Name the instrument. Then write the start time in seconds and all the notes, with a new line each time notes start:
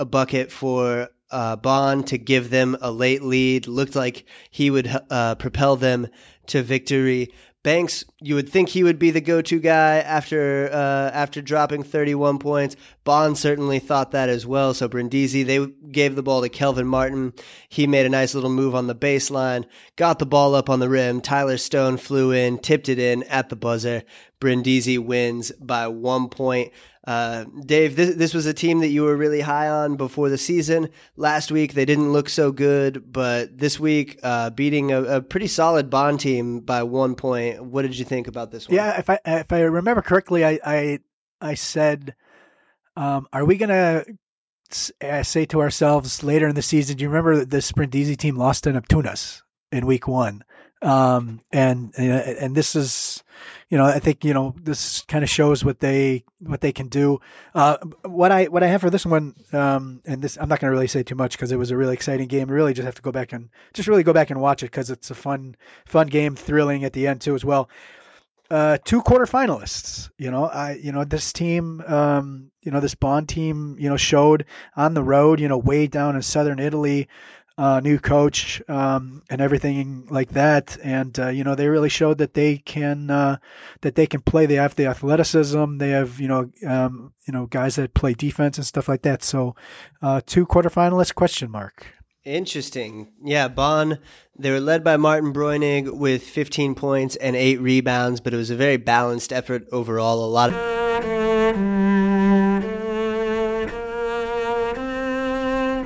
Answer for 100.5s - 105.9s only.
cello
100.50 A#3
101.02 A3
101.54 G3
102.61 A3
103.69 A#3
104.75 C4